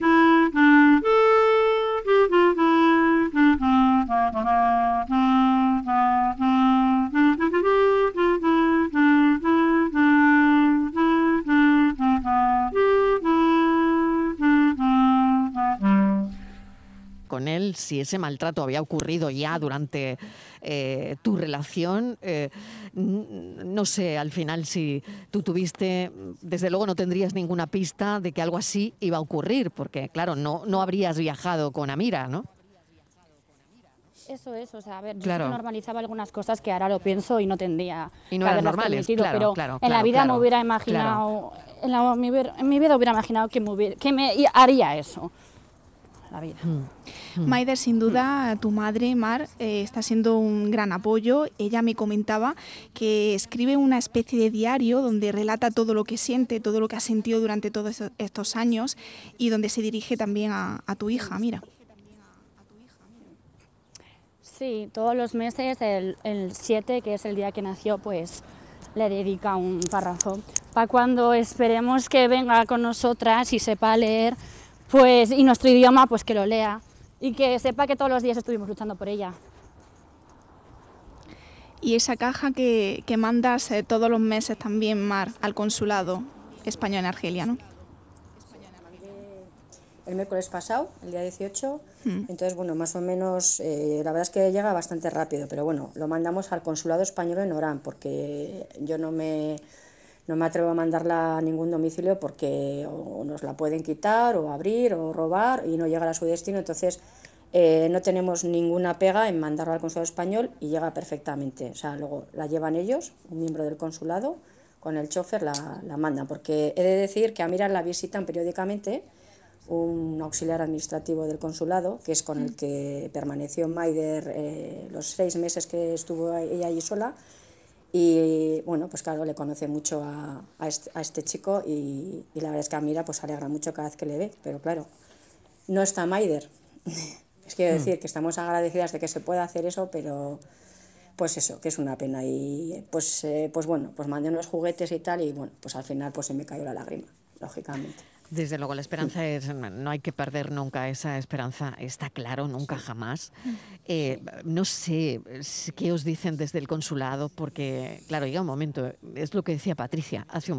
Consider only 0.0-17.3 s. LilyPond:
\new Staff \with { instrumentName = "clarinet" } { \time 4/4 \tempo 4 = 118 e'4 d'4 a'2 | g'8 f'8 e'4. d'8 c'4 | ais8 a16 ais4~ ais16 c'4. b8~ | b8 c'4. d'8 e'16 f'16 g'4 |
f'8 e'4 d'4 e'4 d'8~ | d'4. e'4 d'4 c'8 | b4 g'4 e'2~ | e'16 d'8. c'4. b8 g4 | }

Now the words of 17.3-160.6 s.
con él, si ese maltrato había ocurrido ya durante tu relación. no sé, al final si tú tuviste, desde luego no tendrías ninguna pista de que algo así iba a ocurrir, porque claro, no, no habrías viajado con amigos ¿no? Eso es, o sea, a ver, yo normalizaba algunas cosas que ahora lo pienso y no tendría y no eran normales, pero en la vida me hubiera imaginado, en, la, mi, en, mi, vida hubiera imaginado que me, que me haría eso. La vida. Mm. Mm. Maider, sin duda, tu madre, Mar, eh, está siendo un gran apoyo. Ella me comentaba que escribe una especie de diario donde relata todo lo que siente, todo lo que ha sentido durante todos estos años y donde se dirige también a, a tu hija, mira. Sí, todos los meses, el, 7, que es el día que nació, pues le dedica un párrafo. Para cuando esperemos que venga con nosotras y sepa leer, pues, y nuestro idioma, pues que lo lea. Y que sepa que todos los días estuvimos luchando por ella. Y esa caja que, mandas eh, todos los meses también, Mar, al consulado español en Argelia, ¿no? El miércoles pasado, el día 18. Mm. Entonces, bueno, más o menos, eh, la verdad es que llega bastante rápido, pero bueno, lo mandamos al consulado español en Orán, porque yo no me, no me atrevo a mandarla a ningún domicilio porque o nos la pueden quitar o abrir o robar y no llegar a su destino. Entonces, eh, no tenemos ninguna pega en mandarla al consulado español y llega perfectamente. O sea, luego la llevan ellos, un miembro del consulado, con el chofer la, la mandan, porque he de decir que a Mira la visitan periódicamente un auxiliar administrativo del consulado, que es con el que permaneció Maider eh, los seis meses que estuvo ella allí sola. Y bueno, pues claro, le conoce mucho a, a, este, chico y, la verdad es que a Mira pues alegra mucho cada vez que le ve, pero claro, no está Maider. es quiero hmm. decir que estamos agradecidas de que se pueda hacer eso, pero pues eso, que es una pena. Y pues, eh, pues bueno, pues mandé unos juguetes y tal y bueno, pues al final pues se me cayó la lágrima, lógicamente. Desde luego, la esperanza es, no hay que perder nunca esa esperanza, está claro, nunca jamás. Eh, no sé qué os dicen desde el consulado, porque, claro, llega un momento, es lo que decía Patricia hace un